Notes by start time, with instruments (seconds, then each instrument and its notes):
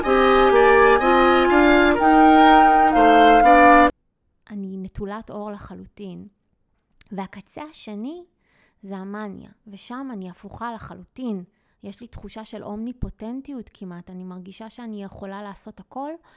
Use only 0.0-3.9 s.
0.00 bassoon C4, clarinet G4, oboe D#5, flute G#5
0.50 bassoon A#3, oboe D5
0.99 bassoon C4, clarinet F4, oboe D#5
1.48 bassoon D4, oboe F5
1.94 clarinet D#4, bassoon D#4, oboe A#4, flute G5
2.91 bassoon A3, oboe C5, flute F5
3.42 bassoon B3, clarinet D4, oboe D5